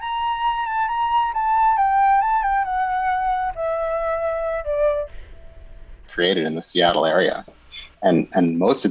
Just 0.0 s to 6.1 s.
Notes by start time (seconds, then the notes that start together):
0.00 A#5
0.66 A5
0.88 A#5
1.33 A5
1.77 G5
2.21 A5
2.43 G5
2.64 F#5
3.55 E5
4.64 D5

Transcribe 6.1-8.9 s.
created in the Seattle area. and and most of